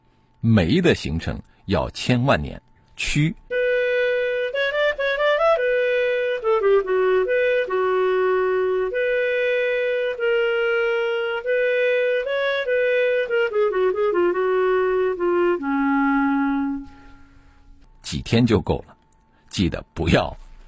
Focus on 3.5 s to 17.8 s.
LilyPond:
\new Staff \with { instrumentName = "clarinet" } { \time 4/4 \tempo 4 = 144 b'2~ b'8 cis''8 d''8 cis''8 | d''8 e''8 b'2 a'8 g'8 | fis'4 b'4 fis'2~ | fis'4 b'2. |
ais'2. b'4~ | b'4 cis''4 b'4. ais'8 | gis'8 fis'8 gis'8 f'8 fis'2 | f'4 cis'2. | }